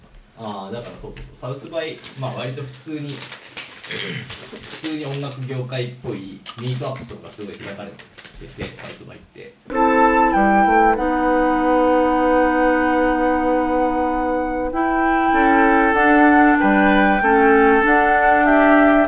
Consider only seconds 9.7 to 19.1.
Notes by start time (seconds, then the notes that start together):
9.70 C4 E4 A4 A5
10.32 G3 B4 G5
10.65 A3
10.96 B3 D#4 F#5
14.71 E4 G5
15.32 C#4 A4
15.93 D4 F#5
16.59 G3 B4 G5
17.21 A3 C#4 A4
17.82 D4 F#5
18.45 G4 E5